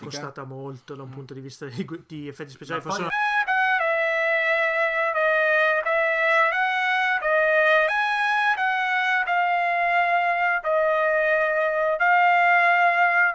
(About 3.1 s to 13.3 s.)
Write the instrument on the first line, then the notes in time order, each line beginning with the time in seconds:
trumpet
3.10 G#5
3.47 F#5
3.79 E5
5.14 D#5
5.84 E5
6.51 F#5
7.21 D#5
7.88 G#5
8.57 F#5
9.26 F5
10.63 D#5
11.99 F5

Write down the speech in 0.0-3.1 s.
Era costata molto da un punto di vista di, di effetti speciali, Ma forse poi